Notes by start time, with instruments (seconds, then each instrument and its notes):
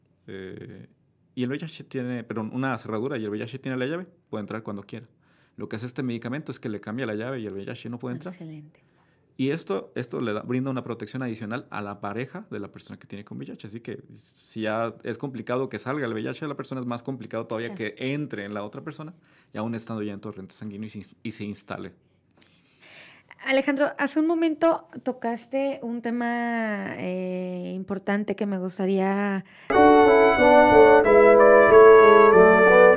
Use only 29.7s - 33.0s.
29.70 tuba D4, trombone F#4, horn A4, trumpet F#5
30.03 tuba C#4, trombone E4
30.37 tuba B3, trombone D4, horn D5
30.70 tuba A3, horn C#5
31.03 tuba G#3, trombone E4, horn B4, trumpet E5
31.39 trumpet D5
31.68 tuba A3, horn A4, trumpet C#5
32.01 tuba G#3
32.31 tuba F#3, trombone A3, trumpet D5
32.67 trombone B3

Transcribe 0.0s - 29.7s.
eh, y el VIH tiene, perdón, una cerradura y el VIH tiene la llave, puede entrar cuando quiera. Lo que hace este medicamento es que le cambia la llave y el VIH no puede entrar. Excelente. Y esto, esto le brinda una protección adicional a la pareja de la persona que tiene con VIH. Así que si ya es complicado que salga el VIH de la persona, es más complicado todavía que entre en la otra persona y aún estando ya en torrente sanguíneo y se, instale. Alejandro, hace un momento tocaste un tema eh, importante que me gustaría